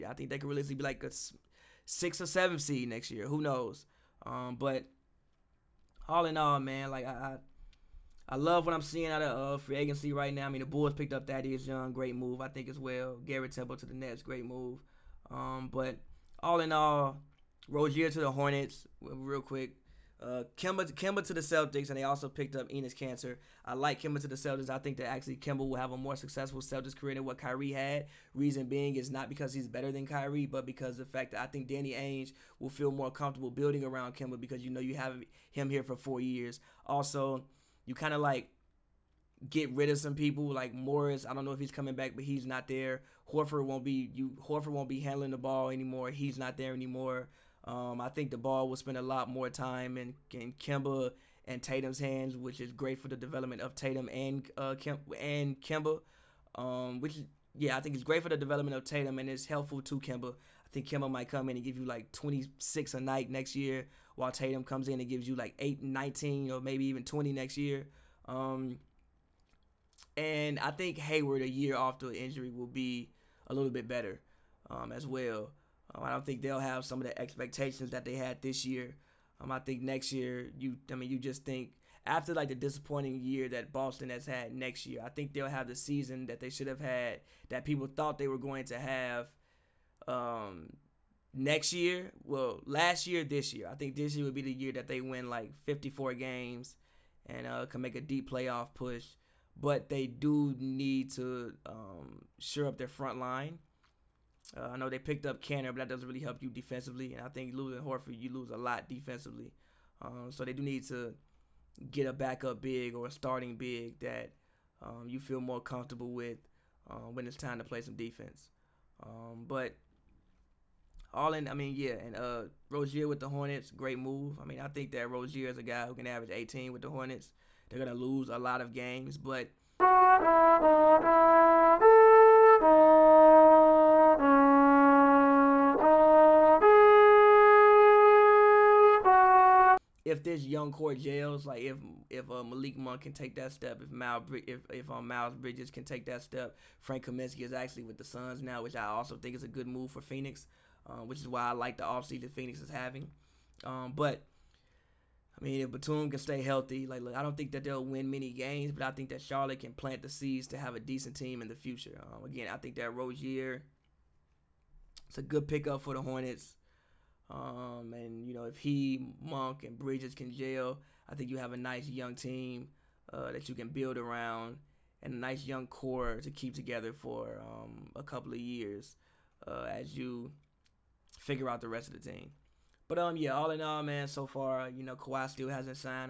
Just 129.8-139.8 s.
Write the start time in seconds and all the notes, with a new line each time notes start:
129.80 F#4
130.21 E4
130.61 D#4
131.01 E4
131.80 A4
132.60 D#4
134.18 C#4
135.81 D#4
136.61 G#4
139.04 F#4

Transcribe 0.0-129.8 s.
I think they could realistically be like a six or seven seed next year. Who knows? Um, but all in all, man, like I, I, I love what I'm seeing out of uh, free agency right now. I mean, the Bulls picked up Thaddeus Young, great move, I think as well. Garrett Temple to the Nets, great move. Um, but all in all, Rozier to the Hornets, real quick. Uh, Kemba, Kemba to the Celtics, and they also picked up Enes Kanter. I like Kemba to the Celtics. I think that actually Kemba will have a more successful Celtics career than what Kyrie had. Reason being is not because he's better than Kyrie, but because the fact that I think Danny Ainge will feel more comfortable building around Kemba because you know you have him here for four years. Also, you kind of like get rid of some people like Morris. I don't know if he's coming back, but he's not there. Horford won't be you. Horford won't be handling the ball anymore. He's not there anymore. Um, I think the ball will spend a lot more time in, in Kemba and Tatum's hands, which is great for the development of Tatum and uh, and Kemba. Um, which yeah, I think it's great for the development of Tatum and it's helpful to Kemba. I think Kemba might come in and give you like 26 a night next year, while Tatum comes in and gives you like 8, 19, or maybe even 20 next year. Um, and I think Hayward a year after injury will be a little bit better um, as well. Um, I don't think they'll have some of the expectations that they had this year. Um, I think next year, you, I mean, you just think after like the disappointing year that Boston has had next year, I think they'll have the season that they should have had that people thought they were going to have um, next year. Well, last year, this year. I think this year would be the year that they win like 54 games and uh, can make a deep playoff push. But they do need to um, shore up their front line. Uh, I know they picked up Kanter, but that doesn't really help you defensively. And I think losing Horford, you lose a lot defensively. Um, so they do need to get a backup big or a starting big that um, you feel more comfortable with uh, when it's time to play some defense. Um, but all in, I mean, yeah, and uh, Rozier with the Hornets, great move. I mean, I think that Rozier is a guy who can average 18 with the Hornets. They're gonna lose a lot of games, but